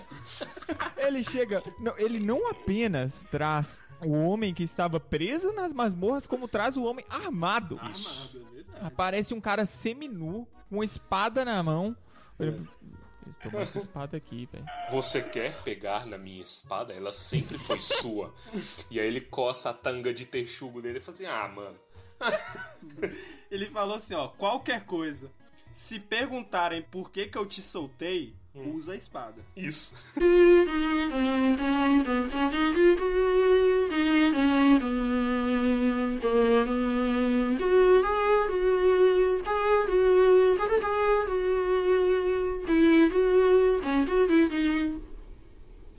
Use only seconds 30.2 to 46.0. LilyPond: \new Staff \with { instrumentName = "viola" } { \time 4/4 \tempo 4 = 130 f'4 dis'4 c'4 cis'4 | b8 cis'8 dis'8 f'8 fis'2 | dis'4 cis'4 b2~ | b4 ais4 b2 |
fis'4 gis'4 fis'2 | gis'4 fis'4. gis'16 a'16 gis'4 | fis'2. e'4 | fis'4. cis'8 fis'8 e'8 dis'4 | }